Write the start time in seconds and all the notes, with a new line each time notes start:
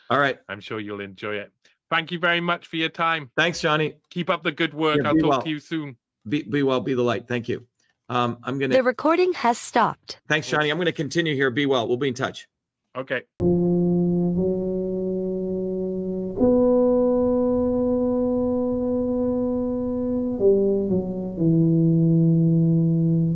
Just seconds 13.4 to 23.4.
13.40 F3
14.35 F#3
16.39 B3
20.39 G3
20.88 F#3
21.37 E3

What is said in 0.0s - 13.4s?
All right. I'm sure you'll enjoy it. Thank you very much for your time. Thanks, Johnny. Keep up the good work. Yeah, I'll talk well. to you soon. Be, be well, be the light. Thank you. Um, I'm going The recording has stopped. thanks, Johnny. I'm going to continue here. Be well. We'll be in touch. Okay.